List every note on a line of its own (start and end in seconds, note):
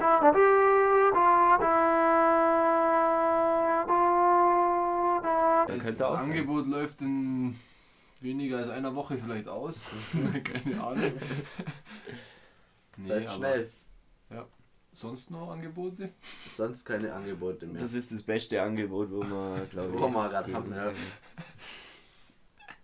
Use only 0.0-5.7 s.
0.00 0.21 E4
0.21 0.33 D4
0.33 1.13 G4
1.14 1.60 F4
1.61 3.87 E4
3.87 5.23 F4
5.23 5.67 E4